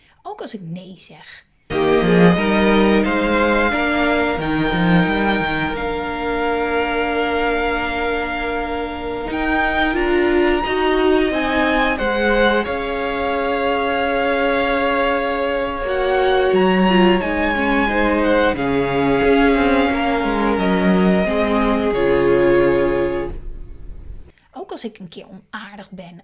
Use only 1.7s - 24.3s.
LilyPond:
<<
  \new Staff \with { instrumentName = "violin" } { \time 4/4 \tempo 4 = 89 dis''2 f''2 | g''2 f''2~ | f''2.~ f''16 g''8.~ | g''16 ais''2 gis''4 fis''8.~ |
fis''16 f''2.~ f''8.~ | f''4 fis''4 ais''4 gis''4~ | gis''8 fis''8 f''2. | dis''2 cis''2 | }
  \new Staff \with { instrumentName = "violin" } { \time 4/4 g'8 gis'8 ais'4 c''4 ais'4~ | ais'1~ | ais'1~ | ais'4~ ais'16 dis''2 c''8.~ |
c''16 cis''2.~ cis''8.~ | cis''1 | c''4 gis'2 ais'4~ | ais'4 gis'2. | }
  \new Staff \with { instrumentName = "viola" } { \time 4/4 ais4 dis'2 d'4 | dis'2 d'2~ | d'2.~ d'16 dis'8.~ | dis'16 f'4 fis'4 dis'4 gis'8.~ |
gis'1~ | gis'4 fis'4. f'8 dis'8 cis'8 | dis'4 cis'2.~ | cis'4 c'4 f'2 | }
  \new Staff \with { instrumentName = "cello" } { \time 4/4 dis8 f8 g4 gis4 ais4 | dis8 f8 g8 dis8 ais2~ | ais2.~ ais16 dis'8.~ | dis'16 d'4 dis'4 c'4 gis8.~ |
gis16 cis'2.~ cis'8.~ | cis'4 ais4 fis4 gis4~ | gis4 cis4 cis'8 c'8 ais8 gis8 | fis4 gis4 cis2 | }
>>